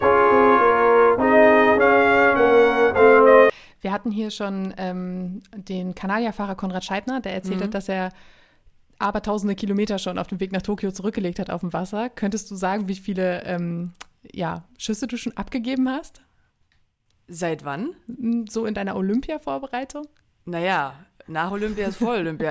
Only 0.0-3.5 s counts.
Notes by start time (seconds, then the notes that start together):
0.00 C#4 F4 G#4 C#5
0.30 C4
0.58 A#3 A#4
1.17 C4 D#4 G#4 D#5
1.76 C#4 F5
2.35 A#3 A#4 F#5
2.93 A3 C4 C5 F5
3.25 D#5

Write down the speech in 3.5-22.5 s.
Wir hatten hier schon ähm, den Kanadierfahrer Konrad Scheibner, der erzählt Mhm. hat, dass er aber tausende Kilometer schon auf dem Weg nach Tokio zurückgelegt hat auf dem Wasser. Könntest du sagen, wie viele ähm, ja, Schüsse du schon abgegeben hast? Seit wann? So in deiner Olympia-Vorbereitung? Naja, nach Olympia ist vor Olympia.